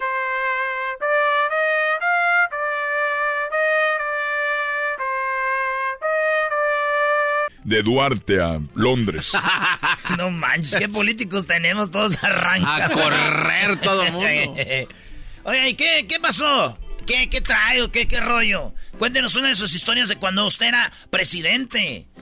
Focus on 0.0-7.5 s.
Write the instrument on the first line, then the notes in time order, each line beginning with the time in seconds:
trumpet
0.00 C5
1.00 D5
1.49 D#5
2.00 F5
2.51 D5
3.50 D#5
3.98 D5
4.99 C5
6.01 D#5
6.49 D5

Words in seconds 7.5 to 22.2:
de Duarte a Londres. No manches, qué políticos tenemos, todos arrancan. A correr todo mundo. Oye, ¿y qué, qué pasó? Qué? ¿Qué trae qué? ¿Qué rollo? Cuéntenos una de sus historias de cuando usted era presidente.